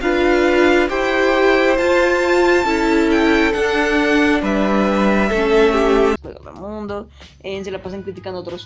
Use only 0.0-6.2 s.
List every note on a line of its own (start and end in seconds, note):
0.00 0.89 D4
0.00 0.88 F4
0.00 0.89 B4
0.00 0.88 F5
0.88 1.78 E4
0.88 1.76 G4
0.88 2.64 C5
0.88 1.77 G5
1.77 2.63 F4
1.77 2.67 F4
1.77 3.09 A5
2.63 3.52 C#4
2.63 3.53 E4
2.63 4.41 A4
3.10 3.52 G5
3.52 5.29 D4
3.52 4.42 D4
3.52 4.41 F#5
4.42 5.30 G3
4.42 5.29 B4
4.42 6.16 E5
5.29 6.16 A3
5.29 6.16 C#4
5.29 5.72 A4
5.72 6.16 G4